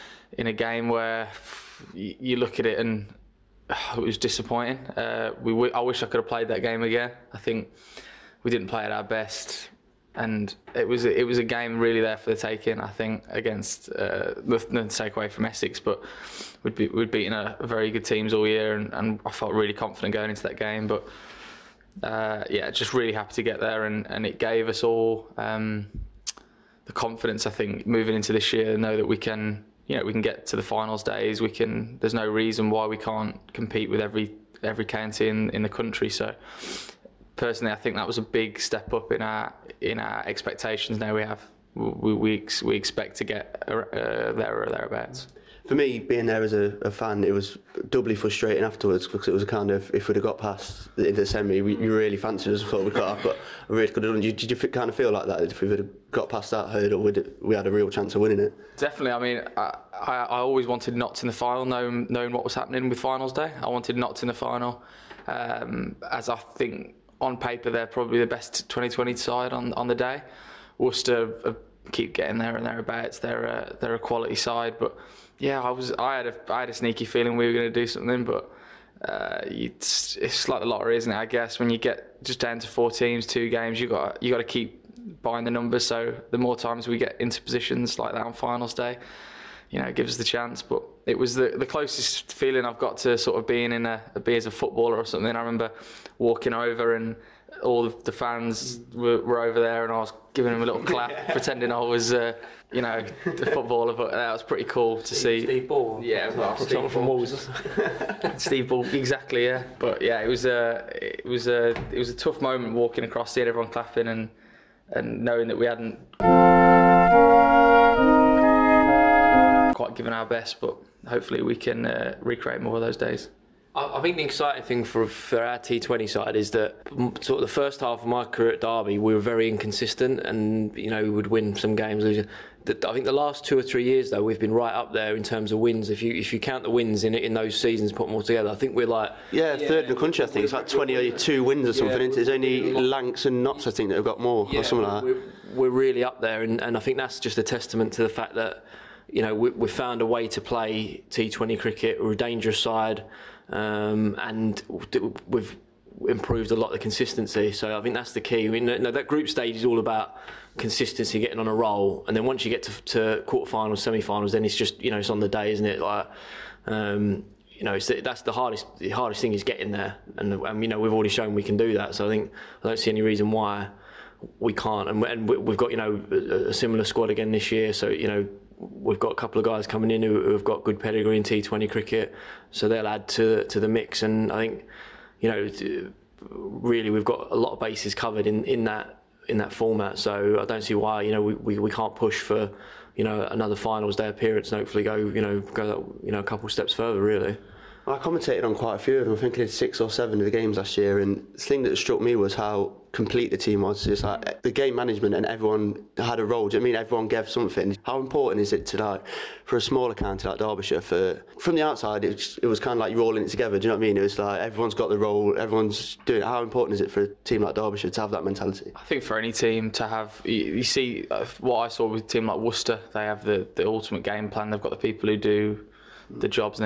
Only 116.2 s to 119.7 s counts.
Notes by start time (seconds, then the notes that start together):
116.20 F3 C4 A4 F5
117.07 A#3 C#4 A#4
117.95 C4 D#4 D#5
118.41 G#4
118.85 C#4 F5
119.32 C4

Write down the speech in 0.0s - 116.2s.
in a game where you look at it and it was disappointing. Uh, we I wish I could have played that game again. I think we didn't play at our best, and it was it was a game really there for the taking. I think against uh, nothing to take away from Essex, but we'd be, we'd beaten a, a very good teams all year, and, and I felt really confident going into that game, but uh, yeah, just really happy to get there, and, and it gave us all um, the confidence. I think moving into this year, to know that we can, you know, we can get to the finals days. We can. There's no reason why we can't compete with every every county in, in the country. So personally, I think that was a big step up in our in our expectations. Now we have we we, we expect to get uh, there or thereabouts. For me, being there as a, a fan, it was doubly frustrating afterwards because it was a kind of if we'd have got past the, the semi, we, we really fancied us. Thought we'd got, but I really could have done. Did, did you kind of feel like that if we would have got past that hurdle, we'd, we had a real chance of winning it? Definitely. I mean, I, I, I always wanted Notts in the final, knowing knowing what was happening with finals day. I wanted Notts in the final, um, as I think on paper they're probably the best 2020 side on on the day. Worcester uh, keep getting there and thereabouts. They're a, they're a quality side, but yeah, I was I had a I had a sneaky feeling we were going to do something, but uh, it's it's like the lottery, isn't it? I guess when you get just down to four teams, two games, you got you got to keep buying the numbers. So the more times we get into positions like that on finals day, you know, it gives us the chance. But it was the the closest feeling I've got to sort of being in a, a be as a footballer or something. I remember walking over and all the fans were, were, over there, and I was giving them a little clap, pretending I was, uh, you know, the footballer. But that was pretty cool to Steve, see. Steve Ball. Yeah, well, from, Steve from Ball. Wolves. Steve Ball, exactly. Yeah, but yeah, it was a, it was a, it was a tough moment walking across, seeing everyone clapping, and and knowing that we hadn't